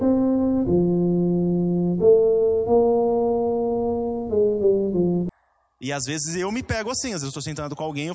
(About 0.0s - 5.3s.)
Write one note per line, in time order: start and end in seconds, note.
0.00 0.66 C4
0.67 1.98 F3
2.00 2.66 A3
2.66 4.29 A#3
4.29 4.60 G#3
4.60 4.93 G3
4.93 5.26 F3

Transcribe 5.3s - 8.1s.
E às vezes eu me pego assim, às vezes eu estou sentado com alguém eu